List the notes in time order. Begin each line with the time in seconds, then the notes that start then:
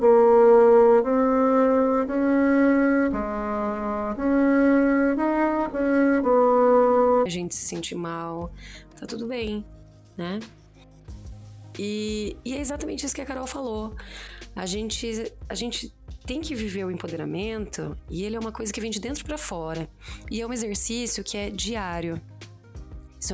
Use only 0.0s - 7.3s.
0.00 A#3
1.03 C4
2.07 C#4
3.12 G#3
4.16 C#4
5.16 D#4
5.72 C#4
6.22 B3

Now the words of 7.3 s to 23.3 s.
a gente se sentir mal, tá tudo bem, né? E, e é exatamente isso que a Carol falou. A gente, a gente tem que viver o empoderamento e ele é uma coisa que vem de dentro para fora. E é um exercício que é diário. Isso